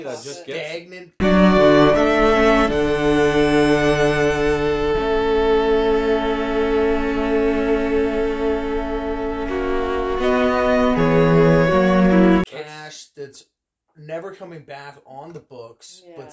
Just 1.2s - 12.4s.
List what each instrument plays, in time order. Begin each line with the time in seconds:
1.20 cello F#3, viola D4, violin F#4 D5
1.56 cello D3
1.95 cello A3, violin A4 E5
2.34 viola C#4
2.68 cello D3, viola D4, violin F#5
4.93 cello A3, viola C#4, violin E5
9.46 cello A#3, violin F#4
10.18 cello B3, viola B3, violin D#5
10.94 cello E3, violin G#4 C#5
11.68 cello F#3, viola A#3, violin F#4
12.10 violin E4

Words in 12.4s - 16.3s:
cash that's never coming back on the books, Yeah. but